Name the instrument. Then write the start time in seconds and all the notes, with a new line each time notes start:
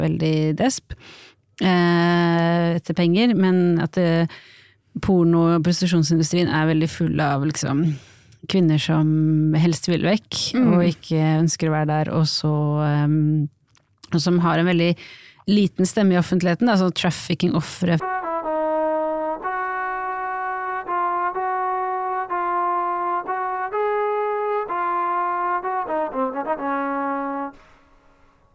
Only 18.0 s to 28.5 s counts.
trombone
18.00 F#4
18.23 E4
18.44 D#4
19.43 F#4
20.86 F4
21.34 F#4
22.29 F4
23.26 F#4
23.71 G#4
24.68 F4
25.62 F#4
25.87 D#4
26.12 C4
26.33 C#4
26.45 D#4
26.57 C#4